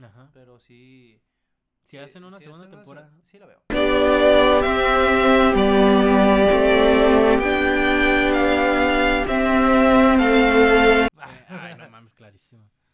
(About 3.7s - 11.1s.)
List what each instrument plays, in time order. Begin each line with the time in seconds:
3.70 cello B3, viola D4, violin G4 D5
4.61 viola C4, cello C4, violin E5
5.53 cello G3, viola B3, violin D5
6.49 cello A3, viola C4
7.38 cello B3, viola D4, violin G5
8.33 violin F5
9.27 cello C4, viola C4, violin E5
10.17 cello A3, violin A4 F5